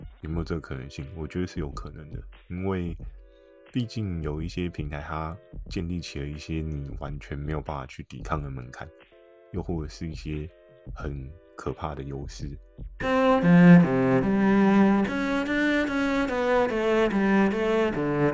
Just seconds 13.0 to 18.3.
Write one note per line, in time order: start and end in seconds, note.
13.02 13.42 C4
13.42 13.83 F3
13.83 14.22 C3
14.22 15.04 G3
15.08 15.46 C#4
15.46 15.87 D4
15.87 16.28 C#4
16.29 16.69 B3
16.69 17.10 A3
17.11 17.51 G3
17.51 17.92 A3
17.95 18.34 D3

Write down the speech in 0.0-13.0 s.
有没有这个可能性？我觉得是有可能的，因为毕竟有一些平台它建立起了一些你完全没有办法去抵抗的门槛，又或者是一些很可怕的优势。